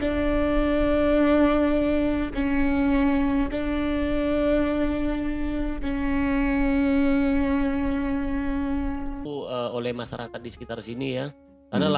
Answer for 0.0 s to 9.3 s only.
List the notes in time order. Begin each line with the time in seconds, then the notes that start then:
0.00 D4
2.33 C#4
3.51 D4
5.81 C#4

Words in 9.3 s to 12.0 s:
eh, oleh masyarakat di sekitar sini ya. Karena Hmm.